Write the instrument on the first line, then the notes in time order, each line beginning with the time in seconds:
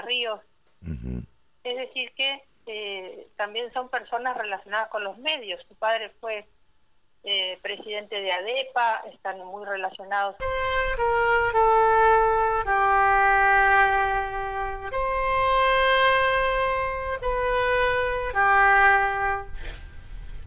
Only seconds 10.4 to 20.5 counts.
oboe
10.40 C5
10.97 A#4
11.53 A4
12.65 G4
14.91 C5
17.21 B4
18.33 G4